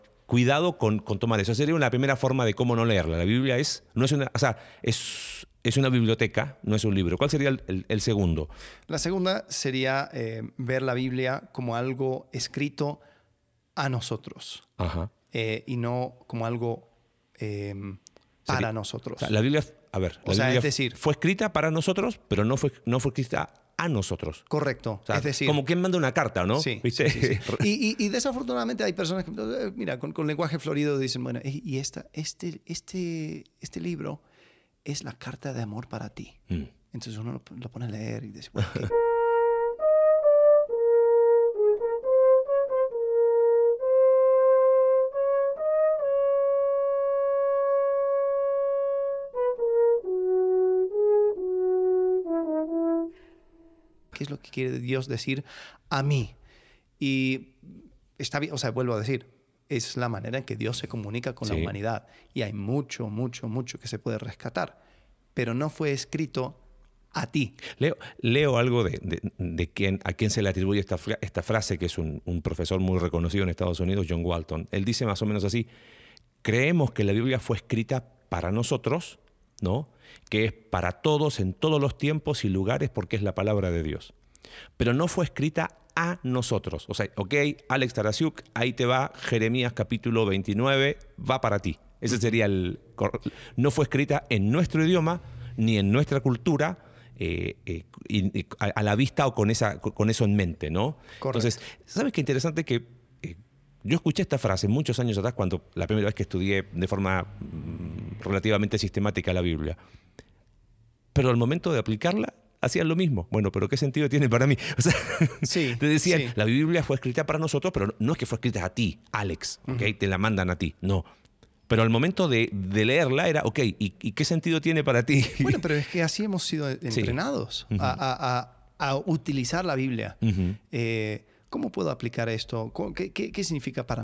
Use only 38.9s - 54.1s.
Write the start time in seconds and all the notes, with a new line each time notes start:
38.90 A#4
39.79 D#5
40.22 D5
40.69 A#4
41.54 G#4
41.79 A#4
42.03 C5
42.45 C#5
42.68 C5
42.91 A#4
43.79 C5
45.12 C#5
45.56 D#5
45.99 C#5
49.33 B4
49.58 A#4
50.04 F#4
50.90 G#4
51.36 F#4
52.24 E4
52.44 D#4
52.67 E4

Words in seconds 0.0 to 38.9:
cuidado con, tomar eso. Sería una primera forma de cómo no leerla. La Biblia es, no es una, o sea, es, es una biblioteca, no es un libro. ¿Cuál sería el, segundo? La segunda sería eh, ver la Biblia como algo escrito a nosotros Ajá. y no como algo para nosotros. la Biblia, a ver, es decir, fue escrita para nosotros, pero no fue, no fue escrita a nosotros. Correcto. es decir, como quien manda una carta, ¿no? Sí. y, desafortunadamente hay personas que, eh, mira, con, lenguaje florido dicen, bueno, y esta, este, este, este libro es la carta de amor para ti. Mm. Entonces uno lo, lo pone a leer y dice, bueno, ¿qué,